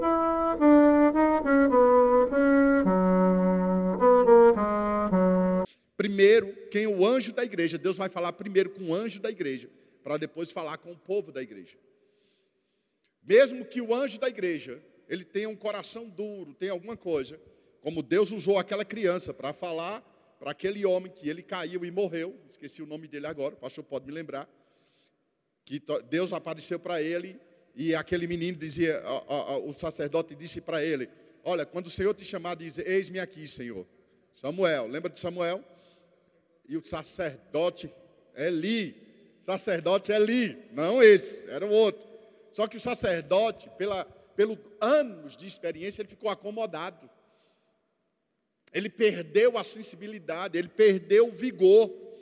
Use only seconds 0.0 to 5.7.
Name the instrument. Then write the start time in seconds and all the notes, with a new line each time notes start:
bassoon
0.00 E4
0.59 D4
1.13 D#4
1.44 C#4
1.69 B3
2.30 C#4
2.84 F#3
3.98 B3
4.25 A#3
4.55 G#3
5.10 F#3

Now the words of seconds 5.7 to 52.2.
Primeiro, quem é o anjo da igreja, Deus vai falar primeiro com o anjo da igreja, para depois falar com o povo da igreja. Mesmo que o anjo da igreja, ele tenha um coração duro, tenha alguma coisa, como Deus usou aquela criança para falar para aquele homem que ele caiu e morreu, esqueci o nome dele agora, o pastor pode me lembrar, que Deus apareceu para ele e aquele menino dizia, o sacerdote disse para ele: Olha, quando o Senhor te chamar, diz: Eis-me aqui, Senhor. Samuel, lembra de Samuel? E o sacerdote Eli, sacerdote Eli, não esse, era o outro. Só que o sacerdote, pela, pelo anos de experiência, ele ficou acomodado. Ele perdeu a sensibilidade, ele perdeu o vigor,